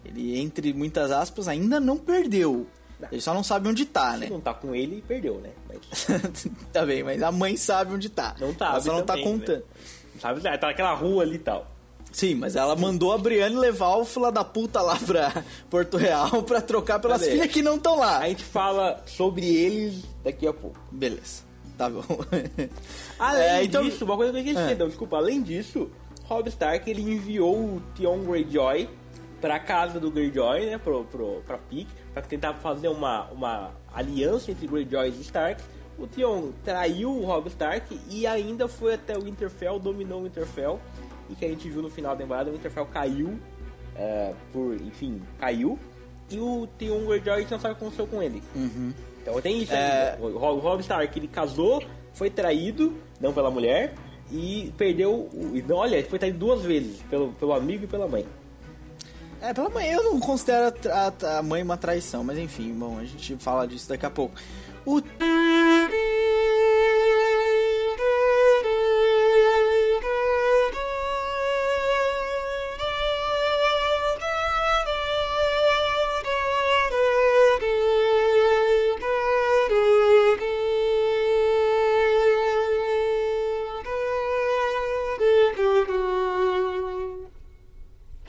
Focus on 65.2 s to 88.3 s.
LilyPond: \new Staff \with { instrumentName = "violin" } { \time 4/4 \tempo 4 = 87 e'4 a'2. | b'4 a'2 b'4 | cis''2. d''4~ | d''4 e''4 d''2 |
cis''4 b'4 a'2 | b'4 gis'4 a'2~ | a'2. b'4~ | b'4 a'8 g'8 fis'2 | }